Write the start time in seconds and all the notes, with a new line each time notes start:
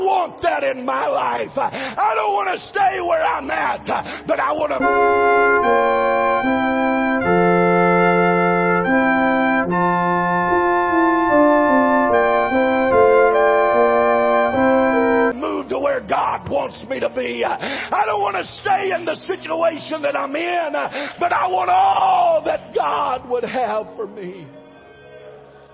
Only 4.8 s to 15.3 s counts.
4.80 C#4 F4 G#4 F5
5.62 A#3 C#5 G5
6.42 C4 E4 C5
7.20 F3 A4 F5
8.83 C4 E4 G5
9.64 F3 F4 A5
10.50 F4
10.89 E4
11.28 D4 D5
11.67 C4
12.09 A#3 G5
12.50 C4 E4 C5
12.90 A3 F4 F5
13.32 D5 G5
13.72 A#3
14.52 C4 E4 C5
14.93 A#4